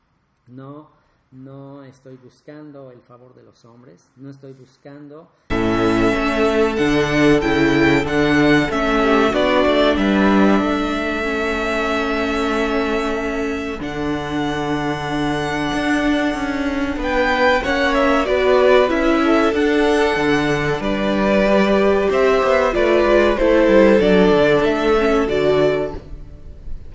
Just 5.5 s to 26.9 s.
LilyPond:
<<
  \new Staff \with { instrumentName = "violin" } { \time 4/4 \tempo 4 = 94 e''2 fis''4 g''4 | fis''4 e''4 d''4 e''4~ | e''1~ | e''4 fis''2.~ |
fis''2 g''4 fis''8 e''8 | d''4 e''4 fis''2 | d''2 e''4 d''4 | c''4 d''4 e''4 d''4 | }
  \new Staff \with { instrumentName = "violin" } { \time 4/4 a'1~ | a'4. g'8 fis'4 b'4 | a'1~ | a'1~ |
a'2 b'4 cis''4 | b'4. a'2~ a'8 | b'2 c''4 b'4 | a'1 | }
  \new Staff \with { instrumentName = "viola" } { \time 4/4 cis'2 d'4 e'4 | d'4 cis'4 d'2~ | d'4 cis'2.~ | cis'4 d'2.~ |
d'2. cis'4 | fis'4 e'4 d'2~ | d'4 g'2 f'4 | e'4 d'4. cis'8 fis'4 | }
  \new Staff \with { instrumentName = "cello" } { \time 4/4 a,4 a4 d4 cis4 | d4 a4 b8 a8 g4 | a1~ | a4 d2. |
d'4 cis'4 b4 ais4 | b4 cis'4 d'4 d4 | g2 c'8 b8 a8 gis8 | a8 g8 fis8 d8 a4 d4 | }
>>